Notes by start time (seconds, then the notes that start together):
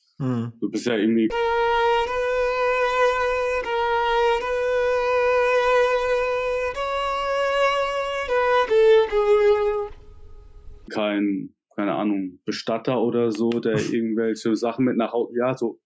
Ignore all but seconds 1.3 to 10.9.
1.30 A#4
2.07 B4
3.64 A#4
4.40 B4
6.74 C#5
8.28 B4
8.68 A4
9.10 G#4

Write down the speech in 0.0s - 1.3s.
Mhm. Du bist ja irgendwie